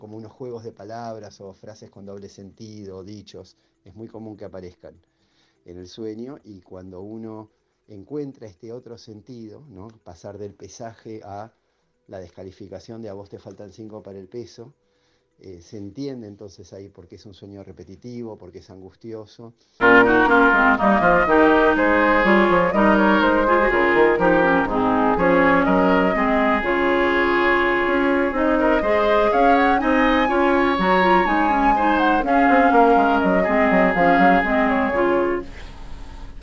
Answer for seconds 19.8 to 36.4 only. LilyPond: <<
  \new Staff \with { instrumentName = "flute" } { \time 4/4 \tempo 4 = 123 ais'2 dis''2 | c''4 cis''4 dis''8 cis''8 c''4 | ais'2 gis'4 cis''4 | dis''2 cis''2~ |
cis''4. dis''2 f''8 | fis''8 gis''2 ais''4 gis''8~ | gis''4 fis''8 f''2 dis''8~ | dis''4 f''4 dis''8 cis''4. | }
  \new Staff \with { instrumentName = "oboe" } { \time 4/4 f'8 fis'8 f'4 dis'8 f'8 g'4 | gis'2 ais'4. gis'8~ | gis'4 g'4 dis'4 gis'4 | ais'4 gis'2.~ |
gis'2 ais'8 c''4 cis''8~ | cis''8 dis''4 cis''2~ cis''8~ | cis''8 c''4 gis'4 ais'4. | gis'1 | }
  \new Staff \with { instrumentName = "clarinet" } { \time 4/4 cis'8 dis'8 cis'8 c'8 ais4 dis'4~ | dis'4 f'4 dis'4. f'16 fis'16 | f'4 dis'8 cis'8 c'4 cis'4~ | cis'4 c'4 f'2~ |
f'4. dis'4 gis'4.~ | gis'8 dis'4 f'4 fis'8 f'8 dis'8 | cis'8 dis'4 cis'2~ cis'8 | c'4 cis'4 c'4 f'4 | }
  \new Staff \with { instrumentName = "bassoon" } { \time 4/4 ais,4 ais8 gis8 g8 f8 dis4 | gis4 g8 f8 g4 gis4 | cis8 dis8 f4 gis,4 f4 | fis4 gis4 cis2~ |
cis8 cis'4 c'4 gis4 cis'8~ | cis'8 c'4 cis'4 fis4 gis8~ | gis4. cis'8 c'8 ais8 gis8 fis8 | gis8 fis8 f8 fis8 gis4 cis4 | }
>>